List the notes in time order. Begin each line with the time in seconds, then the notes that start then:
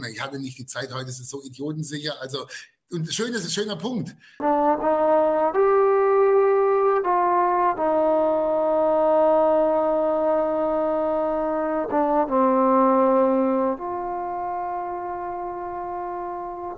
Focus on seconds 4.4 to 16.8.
4.40 D4
4.81 D#4
5.54 G4
7.04 F4
7.76 D#4
11.91 D4
12.28 C4
13.78 F4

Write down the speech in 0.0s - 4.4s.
Ich hatte nicht die Zeit, heute ist es so idiotensicher. Also, und schön, das ist ein schöner Punkt.